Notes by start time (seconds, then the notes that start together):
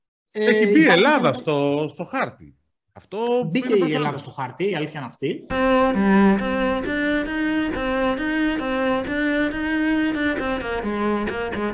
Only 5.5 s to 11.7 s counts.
5.50 C4
5.94 G3
6.39 C4
6.85 D4
7.26 D#4
7.75 C4
8.17 D#4
8.59 C4
9.07 D4
9.51 D#4
10.14 D4
10.39 C4
10.61 A#3
10.82 G#3
11.29 A#3
11.54 G#3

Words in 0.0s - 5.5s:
Ε, έχει μπει η Ελλάδα στο, στο χάρτη. Αυτό Μπήκε η Ελλάδα στο χάρτη, η αλήθεια είναι αυτή.